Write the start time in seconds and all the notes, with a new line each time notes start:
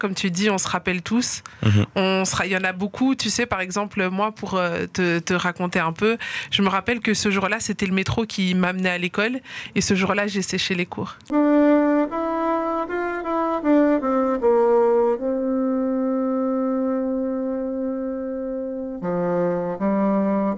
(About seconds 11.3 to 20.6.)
11.30 D4
12.10 E4
12.88 F4
13.23 E4
13.62 D4
14.00 C4
14.40 A#3
15.17 C4
19.01 F3
19.78 G3